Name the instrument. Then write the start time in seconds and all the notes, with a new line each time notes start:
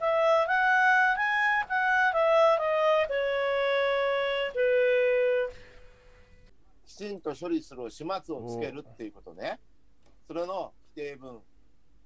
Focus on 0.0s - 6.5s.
clarinet
0.00 E5
0.47 F#5
1.16 G#5
1.69 F#5
2.13 E5
2.58 D#5
3.09 C#5
4.54 B4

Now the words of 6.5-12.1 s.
きちんと処理するを始末をつけるっていうことね。それの否定文、う